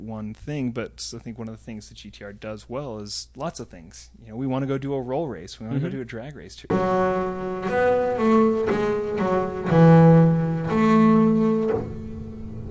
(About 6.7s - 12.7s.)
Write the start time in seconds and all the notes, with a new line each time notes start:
6.70 F#3
7.69 B3
8.18 A3
8.69 G#3
9.18 F#3
9.70 E3
10.70 A3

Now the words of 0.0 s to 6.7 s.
one thing. But I think one of the things that GTR does well is lots of things. You know, we want to go do a roll race. We want to Mhm. go do a drag race.